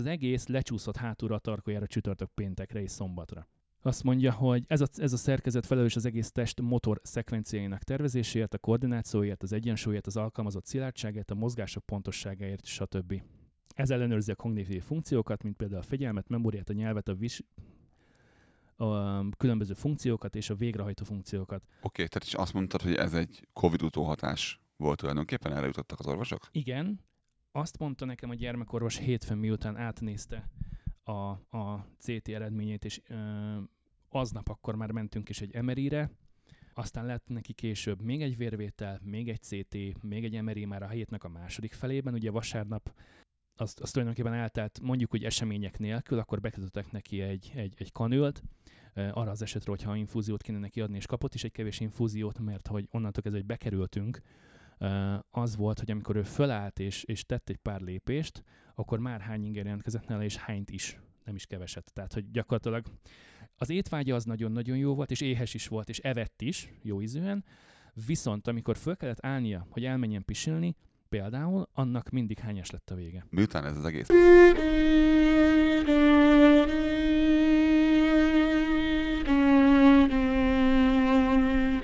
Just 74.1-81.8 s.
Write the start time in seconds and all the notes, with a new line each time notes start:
74.10 F4
74.56 D#4
75.85 D4
76.67 D#4
79.26 C#4
80.09 C4